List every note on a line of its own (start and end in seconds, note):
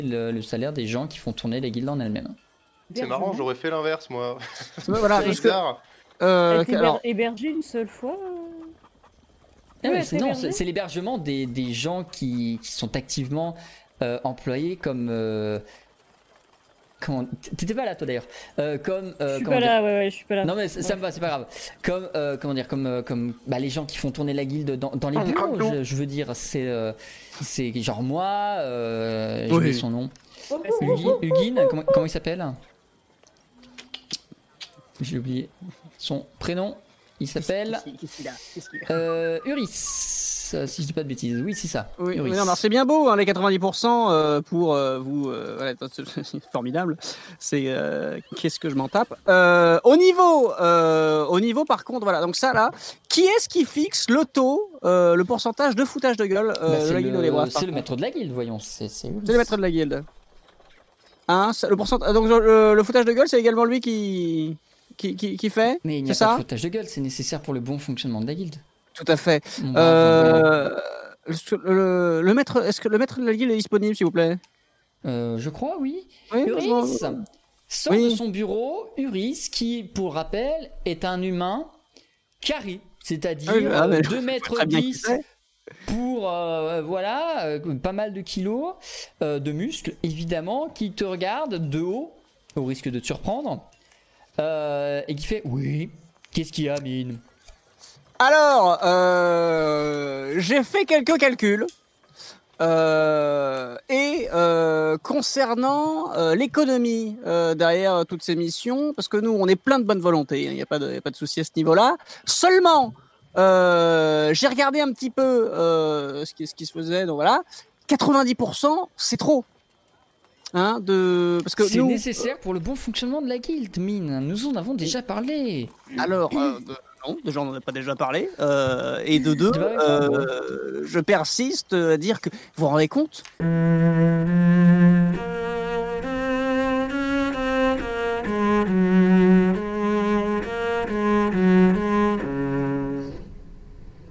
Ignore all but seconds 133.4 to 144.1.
133.40 134.25 E3
134.25 135.14 F3
135.15 136.03 A#3
136.03 136.90 C4
136.90 137.33 C#4
137.33 137.77 C4
137.80 138.24 A#3
138.25 138.66 G#3
138.66 139.54 F#3
139.54 140.43 G#3
140.43 140.87 A#3
140.88 141.32 G#3
141.32 141.74 F#3
141.74 142.18 G#3
142.23 143.11 C#3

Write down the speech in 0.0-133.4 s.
le, le salaire des gens qui font tourner la guilde en elle-même. C'est marrant, j'aurais fait l'inverse moi. Voilà, que. Euh, alors, hébergé une seule fois euh Ah, Ouais, c'est- non, c'est l'hébergement des, des gens qui, qui sont activement euh, employés comme. euh, comment T'étais pas là toi d'ailleurs. Euh, comme. euh, Je suis pas dire là, ouais, ouais, je suis pas là. Non mais ça, ça me va, c'est pas grave. Comme euh, comment dire, comme comme bah, les gens qui font tourner la guilde dans, dans les Ah, bureaux. Je, je veux dire, c'est euh, c'est genre moi. Euh, J'ai Oui. oublié son nom. Oh, Hugi- Hugin, comment, comment il s'appelle? J'ai oublié son prénom. Il s'appelle euh, Uris. euh, Si je dis pas de bêtises, oui c'est ça. Oui, Uris. c'est bien beau, hein, les 90% euh, pour euh, vous. euh, voilà, c'est formidable. C'est qu'est-ce que je m'en tape. Au niveau, au niveau, par contre, voilà. Donc ça là, qui est-ce qui fixe le taux, le pourcentage de foutage de gueule Bah, c'est le, le contre maître de la guilde, voyons. C'est le maître de la guilde. Hein, le pourcentage. Donc le, le foutage de gueule, c'est également lui qui qui, qui, qui fait. Mais il n'y a C'est pas ça de foutage de gueule, c'est nécessaire pour le bon fonctionnement de la guilde. Tout à fait. Euh, le, le- le maître, est-ce que le maître de la guilde est disponible, s'il vous plaît? Euh, je crois, oui. Oui, Uris sort Oui. de son bureau. Uris, qui, pour rappel, est un humain carré, c'est-à-dire Ah oui, ah, mais je 2 vois mètres très bien qui 10 c'est. pour euh, voilà euh, pas mal de kilos euh, de muscles évidemment qui te regarde de haut au risque de te surprendre euh, et qui fait oui qu'est-ce qu'il y a mine? Alors, euh, j'ai fait quelques calculs. Euh, et concernant l'économie derrière toutes ces missions, parce que nous, on est plein de bonne volonté, il n'y a pas de, souci à ce niveau-là. Seulement, j'ai regardé un petit peu ce qui se faisait, donc voilà, 90%, c'est trop. Hein, de parce que C'est nous, nécessaire pour le bon fonctionnement de la guilde, mine. Nous en avons déjà parlé. Alors, euh, de- non, déjà on n'en a pas déjà parlé. Euh, et de deux, euh, je persiste à dire que vous vous rendez compte